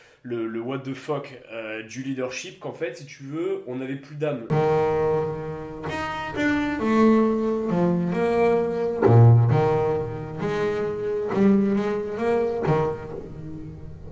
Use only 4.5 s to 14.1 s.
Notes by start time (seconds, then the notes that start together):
4.50 D#3
5.89 D#4
6.36 D4
6.79 A3
7.70 F3
8.13 A#3
9.05 A#2
9.50 D#3
10.40 G#3
11.32 G3
11.75 G#3
12.17 A#3
12.66 D#3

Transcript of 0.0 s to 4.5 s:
le, le, what the fuck euh, du leadership qu'en fait, si tu veux, on n'avait plus d'âme.